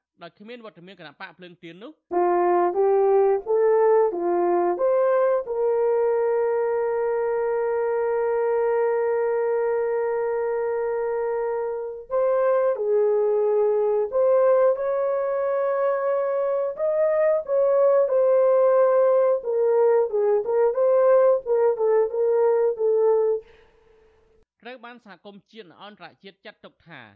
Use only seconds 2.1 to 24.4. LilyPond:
\new Staff \with { instrumentName = "horn" } { \time 4/4 \tempo 4 = 90 f'4 g'4 a'4 f'4 | c''4 ais'2.~ | ais'1~ | ais'2. c''4 |
gis'2 c''4 cis''4~ | cis''2 dis''4 cis''4 | c''2 ais'4 gis'8 ais'8 | c''4 ais'8 a'8 ais'4 a'4 | }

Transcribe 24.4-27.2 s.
ត្រូវបានសហគមន៍ជាតិអន្តរជាតិចាត់ទុកថា